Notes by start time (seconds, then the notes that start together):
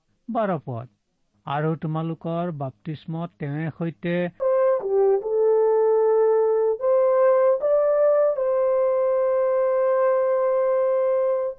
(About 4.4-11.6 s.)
4.40 C5
4.80 G4
5.21 A4
6.79 C5
7.60 D5
8.36 C5